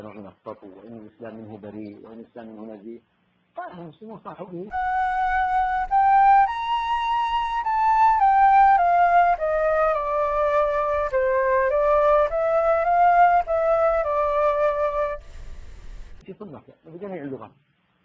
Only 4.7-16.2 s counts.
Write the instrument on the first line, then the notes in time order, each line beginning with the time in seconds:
flute
4.70 F#5
5.90 G5
6.46 A#5
7.63 A5
8.20 G5
8.78 F5
9.38 D#5
9.93 D5
11.11 C5
11.70 D5
12.30 E5
12.84 F5
13.46 E5
14.03 D5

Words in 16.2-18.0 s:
في كل مكان وبجميع اللغات